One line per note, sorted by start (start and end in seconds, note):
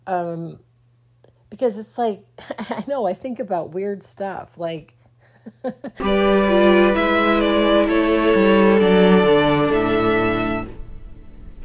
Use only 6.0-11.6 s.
6.00 6.94 G3
6.00 6.46 G4
6.00 7.85 B4
6.00 6.95 D5
6.48 6.93 F4
6.93 7.87 G#3
6.93 8.77 E4
6.93 7.40 E5
7.40 7.86 D5
7.85 8.34 A3
7.85 10.62 A4
7.85 8.80 C#5
8.35 8.81 G3
8.79 9.23 F#3
8.79 10.63 D4
8.79 9.72 D5
9.23 9.69 D3
9.71 10.63 A2
9.71 10.65 E5